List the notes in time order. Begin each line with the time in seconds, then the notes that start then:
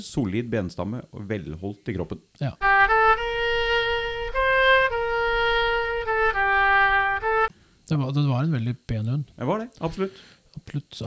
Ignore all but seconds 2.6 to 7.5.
2.61 G4
2.88 A4
3.16 A#4
4.34 C5
4.90 A#4
6.05 A4
6.33 G4
7.22 A4